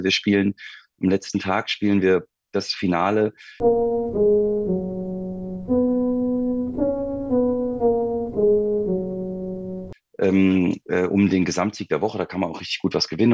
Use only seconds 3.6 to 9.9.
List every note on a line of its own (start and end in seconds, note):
3.60 4.13 A#3
4.14 4.66 G#3
4.66 5.68 F#3
5.68 6.73 B3
6.77 7.29 C#4
7.29 7.80 B3
7.80 8.32 A#3
8.35 8.85 G#3
8.85 9.91 F#3